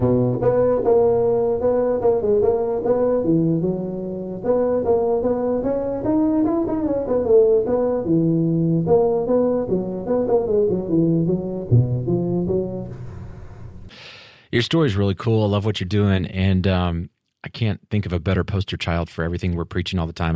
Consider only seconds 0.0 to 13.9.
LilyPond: \new Staff \with { instrumentName = "tuba" } { \time 4/4 \tempo 4 = 149 b,4 b4 ais2 | b4 ais8 gis8 ais4 b4 | e4 fis2 b4 | ais4 b4 cis'4 dis'4 |
e'8 dis'8 cis'8 b8 a4 b4 | e2 ais4 b4 | fis4 b8 ais8 gis8 fis8 e4 | fis4 b,4 f4 fis4 | }